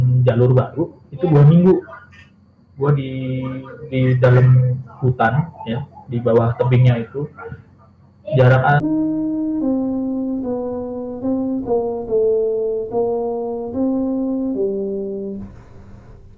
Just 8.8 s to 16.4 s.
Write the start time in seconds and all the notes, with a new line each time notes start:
8.80 D#4
9.60 C4
10.43 B3
11.22 C4
11.65 A#3
12.07 A3
12.91 A#3
13.73 C4
14.54 G3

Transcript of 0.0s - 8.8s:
jalur baru itu dua minggu. Gua di di dalam hutan ya di bawah tebingnya itu jarak